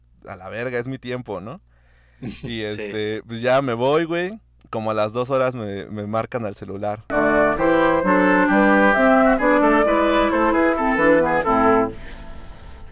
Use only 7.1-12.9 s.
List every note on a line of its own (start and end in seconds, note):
7.10 7.57 D3
7.10 7.56 A3
7.10 7.55 F#4
7.10 7.57 D5
7.57 8.03 E3
7.57 8.02 E4
7.57 8.02 G4
7.57 8.49 C5
8.02 8.48 F#3
8.02 8.93 D4
8.02 8.47 A4
8.47 8.94 G3
8.47 9.24 G4
8.53 8.93 B4
8.93 9.39 C4
8.93 9.39 E5
9.24 9.36 F#4
9.37 9.61 B3
9.37 9.84 D4
9.37 9.60 G#4
9.37 10.31 D5
9.61 9.83 A3
9.61 9.84 A4
9.84 10.30 G#3
9.84 10.75 E4
9.84 10.32 B4
10.31 10.51 A3
10.31 10.52 A4
10.31 10.53 C5
10.51 10.96 E4
10.51 10.75 G#4
10.51 10.75 B4
10.75 10.98 C4
10.75 11.21 A4
10.75 10.96 A4
10.96 11.42 E3
10.96 11.19 D4
10.96 11.41 B4
11.19 11.42 B3
11.19 11.44 G#4
11.43 11.92 A2
11.43 11.90 C4
11.43 11.90 E4
11.43 11.89 A4